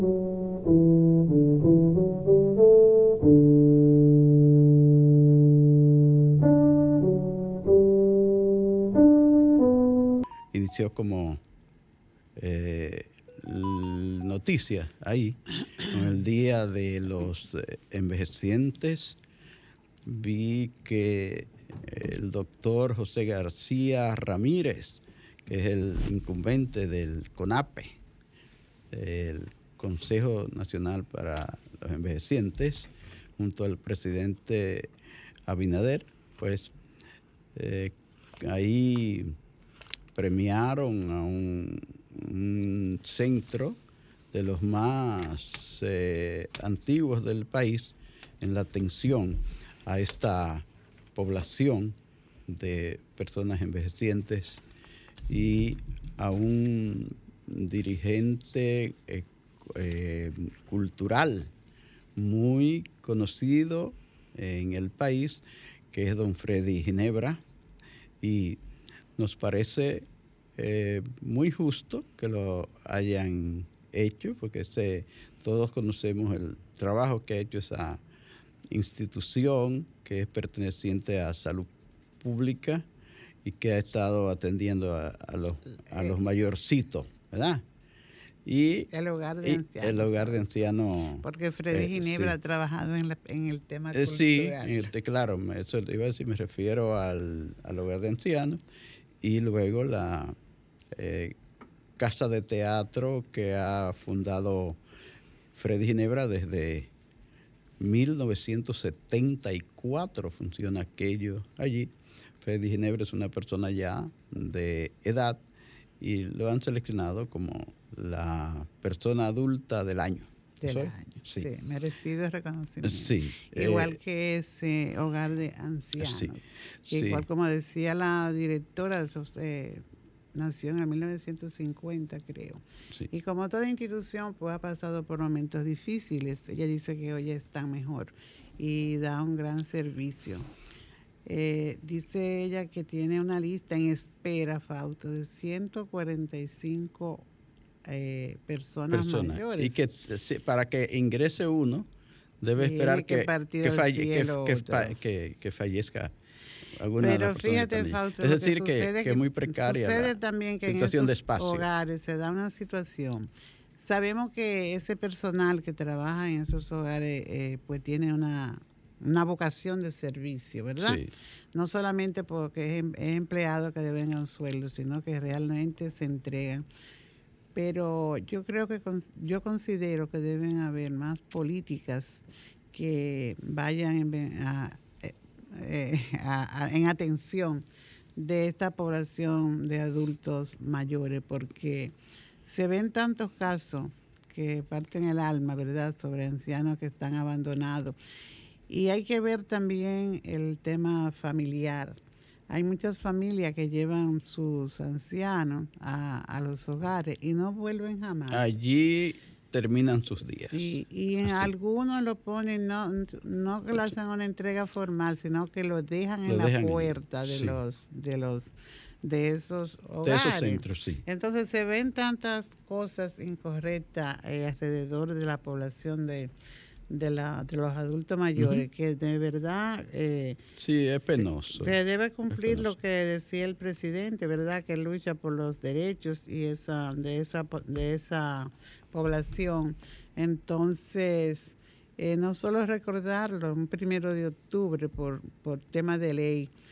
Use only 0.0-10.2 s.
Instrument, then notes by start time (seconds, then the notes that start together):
tuba
0.00 F#3
0.65 E3
1.28 D3
1.63 E3
1.94 F#3
2.25 G3
2.56 A3
3.21 D3
6.41 D4
7.01 F#3
7.65 G3
8.94 D4
9.58 B3